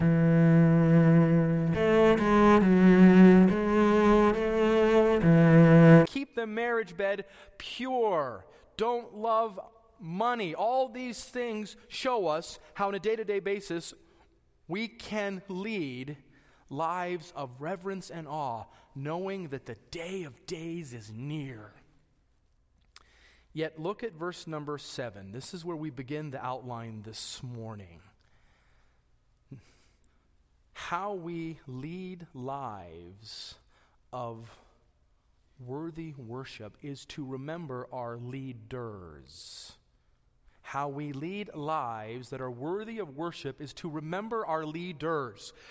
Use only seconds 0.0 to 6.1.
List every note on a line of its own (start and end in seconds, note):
0.00 1.74 E3
1.74 2.18 A3
2.18 2.61 G#3
2.61 3.48 F#3
3.49 4.34 G#3
4.34 5.21 A3
5.22 6.06 E3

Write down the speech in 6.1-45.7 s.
Keep the marriage bed pure. Don't love money. All these things show us how, on a day to day basis, we can lead lives of reverence and awe, knowing that the day of days is near. Yet look at verse number seven. This is where we begin the outline this morning. How we lead lives of worthy worship is to remember our leaders. How we lead lives that are worthy of worship is to remember our leaders.